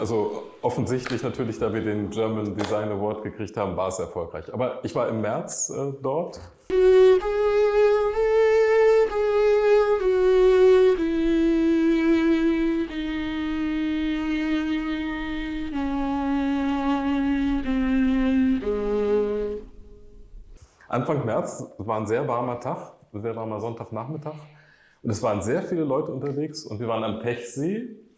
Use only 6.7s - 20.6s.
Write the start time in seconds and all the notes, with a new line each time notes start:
6.70 F#4
7.21 G#4
8.13 A4
9.10 G#4
9.99 F#4
10.97 E4
12.89 D#4
15.72 C#4
17.64 C4
18.61 G#3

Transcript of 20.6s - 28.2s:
Anfang März, war ein sehr warmer Tag, ein sehr warmer Sonntagnachmittag und es waren sehr viele Leute unterwegs und wir waren am Pechsee